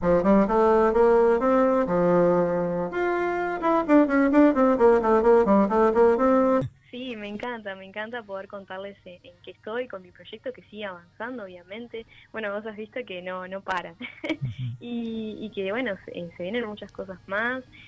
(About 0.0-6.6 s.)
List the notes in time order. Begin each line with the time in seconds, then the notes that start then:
0.02 F3
0.23 G3
0.47 A3
0.93 A#3
1.39 C4
1.86 F3
2.90 F4
3.60 E4
3.87 D4
4.07 C#4
4.31 D4
4.54 C4
4.78 A#3
5.01 A3
5.22 A#3
5.45 G3
5.68 A3
5.93 A#3
6.17 C4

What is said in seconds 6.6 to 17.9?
Sí, me encanta, me encanta poder contarles en, qué estoy con mi proyecto que sigue avanzando, obviamente. Bueno, vos has visto que no no para y, que, bueno, se, vienen muchas cosas más.